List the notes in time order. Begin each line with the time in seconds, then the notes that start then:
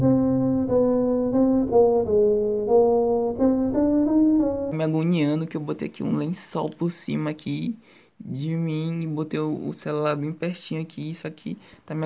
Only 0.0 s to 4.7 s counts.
0.00 C4
0.68 B3
1.32 C4
1.71 A#3
2.05 G#3
2.67 A#3
3.38 C4
3.74 D4
4.06 D#4
4.39 C#4